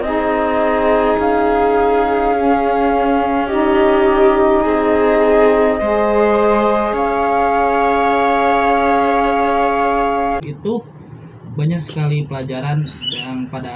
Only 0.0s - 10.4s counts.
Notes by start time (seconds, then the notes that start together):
0.00 C4 D#4 G#4 D#5
1.18 C#4 F5
2.35 C#4
3.47 D#4 G4 D#5
4.62 C4 G#4
5.79 G#3 G#4 C5
6.92 C#4 C#5 F5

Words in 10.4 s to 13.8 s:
itu banyak sekali pelajaran yang pada